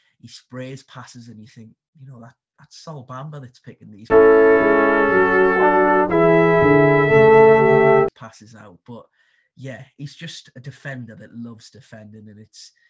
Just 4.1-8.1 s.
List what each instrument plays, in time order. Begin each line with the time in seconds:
4.10 tuba A3, trombone C#4, horn E4, trumpet A4
4.60 tuba G#3
5.09 tuba F#3, horn F#4
5.61 trombone D4
6.08 tuba E3, trombone E4, horn G#4, trumpet E5
6.61 tuba D3
7.08 tuba C#3, trombone A3, horn A4
7.58 horn G4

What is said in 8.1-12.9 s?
passes out. But yeah, he's just a defender that loves defending, and it's